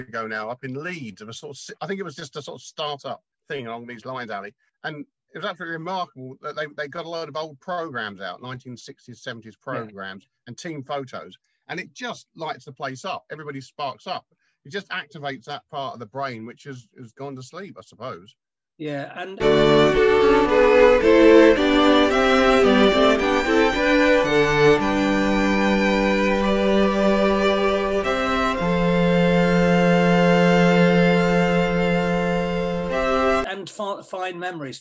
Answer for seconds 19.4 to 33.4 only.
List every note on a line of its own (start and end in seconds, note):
19.40 19.95 D3
19.40 19.92 A3
19.40 20.48 F#4
19.40 19.93 D5
19.92 21.00 D4
19.92 20.21 D4
19.92 20.48 A4
20.21 20.44 C#4
20.44 20.98 B3
20.44 21.00 G#4
20.44 21.02 B4
21.00 21.56 A3
21.00 21.55 E4
21.00 21.54 A4
21.00 21.56 C5
21.55 22.09 B3
21.55 22.09 D4
21.55 23.45 G4
21.55 22.10 D5
22.09 22.64 C4
22.09 22.62 C4
22.09 22.64 E5
22.62 22.91 G3
22.62 22.89 B3
22.62 23.18 D5
22.92 23.19 A3
22.92 23.19 C4
23.18 23.45 B3
23.18 23.45 D4
23.18 24.24 G5
23.45 23.72 C4
23.45 23.71 E4
23.45 23.73 A4
23.71 26.40 D4
23.71 24.24 D4
23.71 24.28 B4
24.24 24.78 D3
24.24 24.80 A4
24.24 24.78 F#5
24.78 28.03 G3
24.78 28.05 B4
24.78 26.43 G5
26.40 28.57 G4
26.40 28.04 D5
28.03 28.57 C4
28.03 33.44 C5
28.03 28.57 E5
28.57 32.89 F3
28.57 32.92 A4
28.57 32.89 F5
32.89 33.43 C4
32.89 33.44 G4
32.89 33.44 E5